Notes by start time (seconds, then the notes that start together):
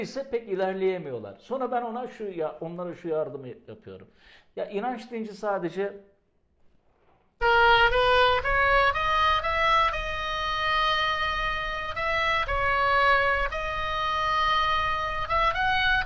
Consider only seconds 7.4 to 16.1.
7.41 A#4
7.90 B4
8.43 C#5
8.93 D#5
9.42 E5
9.91 D#5
11.95 E5
12.47 C#5
13.51 D#5
15.28 E5
15.54 F#5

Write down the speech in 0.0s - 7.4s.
ise pek ilerleyemiyorlar. Sonra ben ona şu ya onlara şu yardımı yapıyorum. Ya inanç deyince sadece